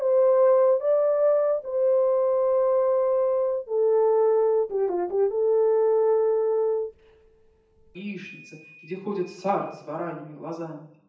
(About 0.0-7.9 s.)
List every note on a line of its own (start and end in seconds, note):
0.00 0.80 C5
0.80 1.62 D5
1.64 3.67 C5
3.67 4.69 A4
4.69 4.88 G4
4.88 5.09 F4
5.10 5.30 G4
5.30 6.93 A4